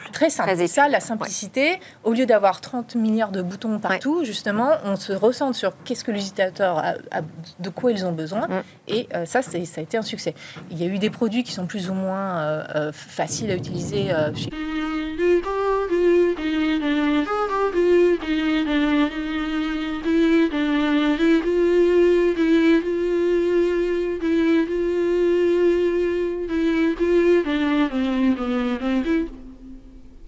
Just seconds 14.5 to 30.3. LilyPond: \new Staff \with { instrumentName = "viola" } { \time 4/4 \tempo 4 = 130 dis'4. f'8 g'4 f'4 | dis'4 d'4 gis'8 g'8 f'4 | dis'4 d'4 dis'2 | e'4 d'4. e'8 f'4~ |
f'4 e'4 f'2~ | f'4 e'4 f'2~ | f'2 e'4 f'4 | d'4 c'4 b4 c'8 e'8 | }